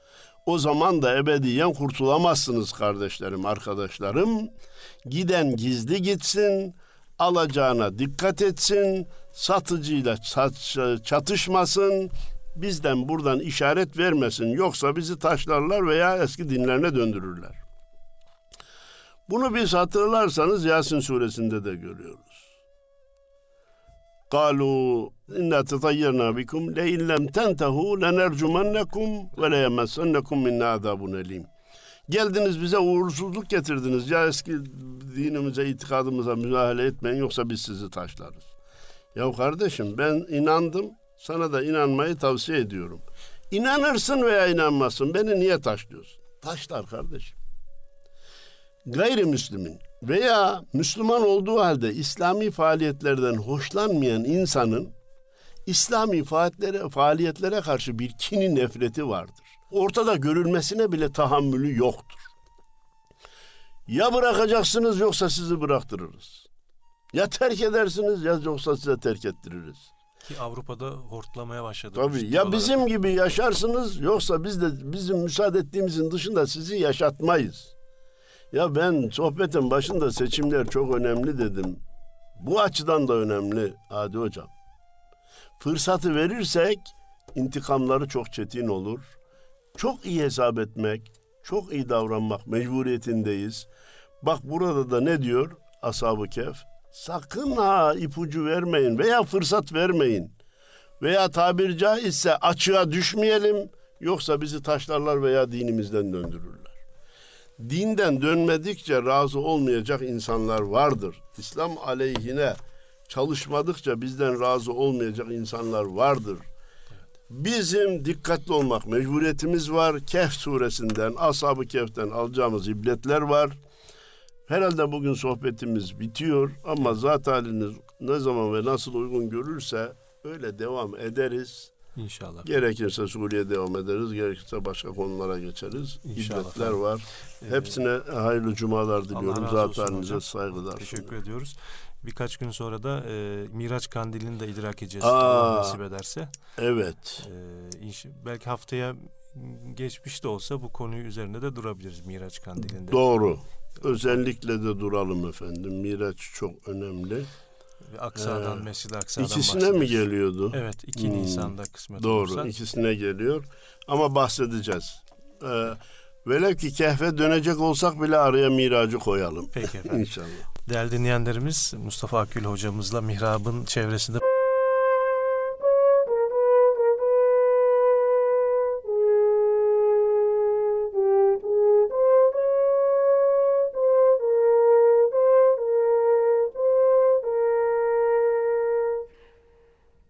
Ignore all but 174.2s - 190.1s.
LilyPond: \new Staff \with { instrumentName = "horn" } { \time 4/4 \tempo 4 = 129 c''2. cis''4 | ais'8 b'4 ais'8 b'2~ | b'2 gis'2~ | gis'2~ gis'8 g'4 gis'8~ |
gis'8 c''4 cis''2~ cis''8~ | cis''8 c''4 ais'2 c''8~ | c''8 ais'2 c''4. | ais'1 | }